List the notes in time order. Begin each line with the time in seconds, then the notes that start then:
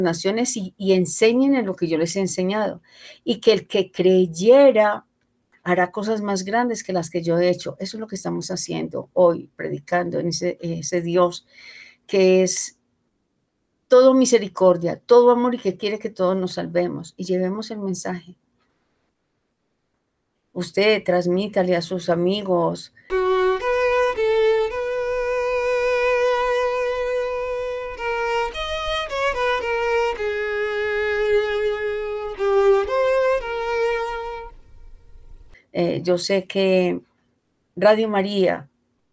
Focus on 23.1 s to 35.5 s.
23.10 F#4
23.60 B4
24.16 A4
24.70 B4
27.96 A#4
28.54 D#5
29.09 C#5
29.34 B4
29.60 A#4
30.17 G#4
32.38 G4
32.87 C5
33.40 A#4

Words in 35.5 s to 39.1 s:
Eh, yo sé que Radio María